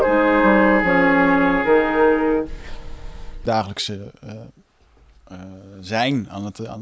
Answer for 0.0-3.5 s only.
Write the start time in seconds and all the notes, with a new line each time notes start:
0.00 D#4 G#4 C5
0.07 G#3
0.42 G3
0.82 F3 C#4 C#5
1.63 D#3 D#4 A#4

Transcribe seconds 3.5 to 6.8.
dagelijkse eh, zijn aan het, aan